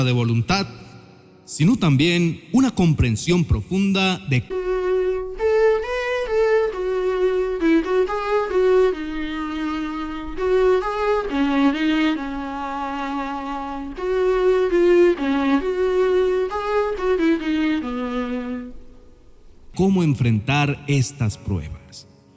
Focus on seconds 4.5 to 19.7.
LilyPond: \new Staff \with { instrumentName = "viola" } { \time 4/4 \tempo 4 = 135 fis'2 a'4 b'4 | a'4 fis'2 e'8 fis'8 | gis'4 fis'4 dis'2~ | dis'4~ dis'16 fis'4 gis'4 cis'8.~ |
cis'16 dis'4 cis'2~ cis'8.~ | cis'4~ cis'16 fis'4.~ fis'16 f'4 | cis'4 fis'2 gis'4 | fis'8 e'8 dis'4 b2 | }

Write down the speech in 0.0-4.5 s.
de voluntad, sino también una comprensión profunda de